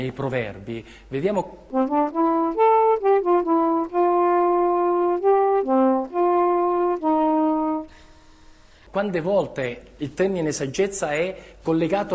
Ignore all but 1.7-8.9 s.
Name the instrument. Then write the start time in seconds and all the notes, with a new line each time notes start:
saxophone
1.70 C4
1.88 D4
2.11 E4
2.54 A4
2.99 G4
3.21 F4
3.42 E4
3.89 F4
5.19 G4
5.63 C4
6.10 F4
6.98 D#4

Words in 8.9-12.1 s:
quante volte il termine saggezza è collegato